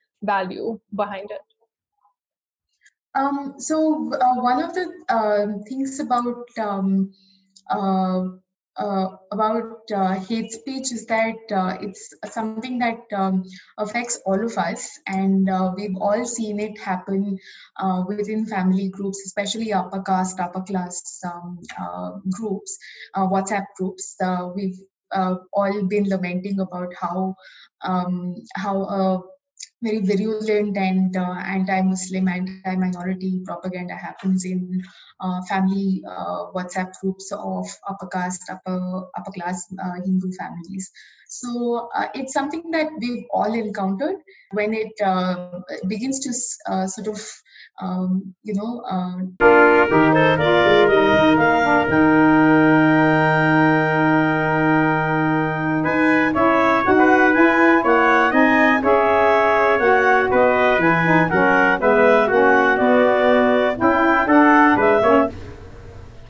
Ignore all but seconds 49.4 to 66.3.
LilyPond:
<<
  \new Staff \with { instrumentName = "clarinet" } { \time 4/4 \tempo 4 = 121 ais'4. c''8 d''4 dis''4 | f''4 g''2.~ | g''1~ | g''4 gis''4 e''4 fis''4 |
gis''4 fis''4 gis''4 e''4~ | e''4 fis''4 dis''4 gis''4 | fis''4 e''4 fis''4 d''4~ | d''4 g''4 fis''4 e''4 | }
  \new Staff \with { instrumentName = "trumpet" } { \time 4/4 f'4 g'8 a'8 ais'2~ | ais'1~ | ais'1~ | ais'4 b'4 cis''4~ cis''16 b'8.~ |
b'4 cis''4 dis''4 cis''4~ | cis''2 b'2 | ais'4 b'4 fis'2~ | fis'4 e'4 a'4 b'8 cis''8 | }
  \new Staff \with { instrumentName = "saxophone" } { \time 4/4 d'4 dis'4 f'4 dis'4~ | dis'8 d'8 dis'2.~ | dis'1~ | dis'2 e'4 fis'4 |
e'2 dis'4 gis'4~ | gis'4 fis'2 e'8 dis'8 | cis'4 b4 cis'4 b4~ | b4 e'4 d'4. cis'8 | }
  \new Staff \with { instrumentName = "tuba" } { \time 4/4 ais4 dis4 ais8 gis8 g8 dis8 | ais4 dis2.~ | dis1~ | dis4 dis'4 cis'4 dis'4 |
e'4 ais4 c'4 cis'4~ | cis'4 ais4 b4 e4 | fis4 gis4 ais4 b4~ | b4 cis'4 d'4 gis8 ais8 | }
>>